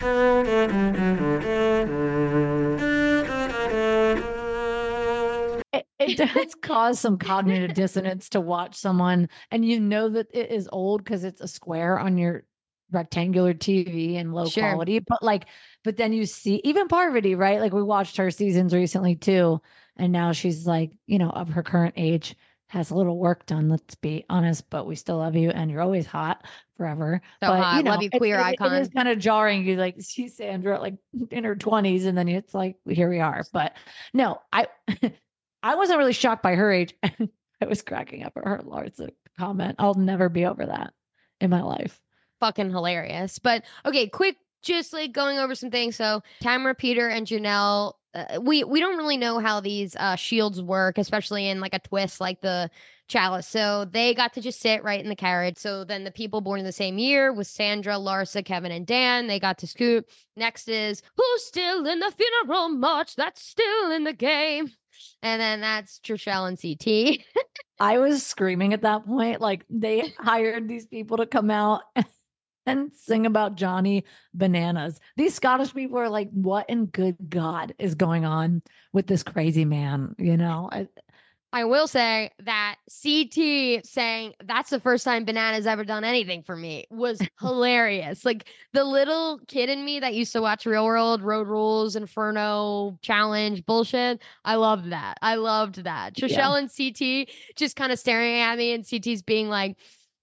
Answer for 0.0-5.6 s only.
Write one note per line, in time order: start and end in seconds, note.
0.01 0.45 B3
0.45 0.68 A3
0.71 0.94 G3
0.96 1.18 F#3
1.18 1.41 D3
1.42 1.86 A3
1.86 2.78 D3
2.78 3.25 D4
3.27 3.49 C4
3.49 3.70 A#3
3.70 4.16 A3
4.19 5.58 A#3